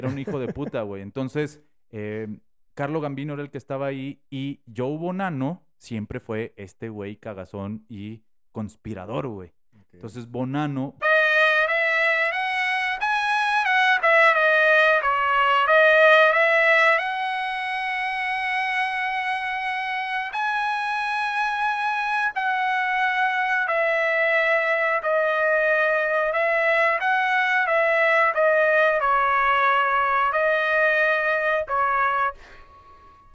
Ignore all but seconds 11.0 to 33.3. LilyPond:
\new Staff \with { instrumentName = "trumpet" } { \time 4/4 \tempo 4 = 90 dis''4 e''4 fis''4 gis''4 | fis''8 e''8 dis''4 cis''4 dis''4 | e''4 fis''2.~ | fis''2 gis''2~ |
gis''4 fis''2 e''4~ | e''4 dis''2 e''4 | fis''4 e''4 dis''4 cis''4~ | cis''4 dis''2 cis''4 | }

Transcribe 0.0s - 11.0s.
Era un hijo de puta, güey. Entonces, eh, Carlo Gambino era el que estaba ahí. Y Joe Bonano siempre fue este güey cagazón y conspirador, güey. Entonces Bonano